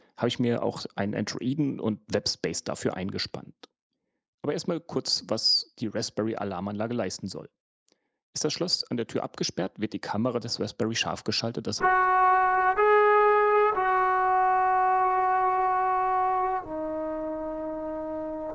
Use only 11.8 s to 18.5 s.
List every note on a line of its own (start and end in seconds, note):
11.81 12.77 F#4
12.77 13.74 G#4
13.75 16.63 F#4
16.63 18.55 D#4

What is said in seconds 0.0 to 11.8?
habe ich mir auch einen Androiden und Webspace dafür eingespannt. Aber erstmal kurz, was die Raspberry Alarmanlage leisten soll. Ist das Schloss an der Tür abgesperrt, wird die Kamera des Raspberry scharf geschaltet, das